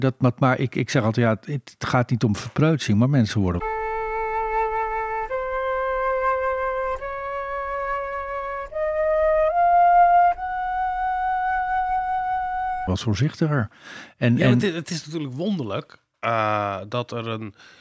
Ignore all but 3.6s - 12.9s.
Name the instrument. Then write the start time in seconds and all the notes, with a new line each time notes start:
flute
3.60 A4
5.29 C5
6.99 C#5
8.71 D#5
9.49 F5
10.35 F#5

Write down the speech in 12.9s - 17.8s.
wat voorzichtiger. En, Ja, en, het, is, het is natuurlijk wonderlijk eh, dat er een,